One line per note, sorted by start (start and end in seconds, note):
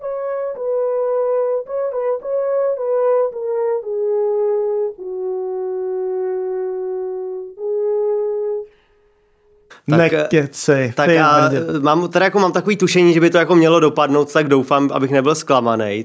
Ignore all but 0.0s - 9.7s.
0.00 0.55 C#5
0.55 1.65 B4
1.66 1.92 C#5
1.92 2.19 B4
2.21 2.76 C#5
2.76 3.32 B4
3.32 3.82 A#4
3.82 4.92 G#4
4.98 7.57 F#4
7.57 8.67 G#4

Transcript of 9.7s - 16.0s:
Tak, Nekecej. Tak a mám, teda jako mám takový tušení, že by to jako mělo dopadnout, tak doufám, abych nebyl zklamaný.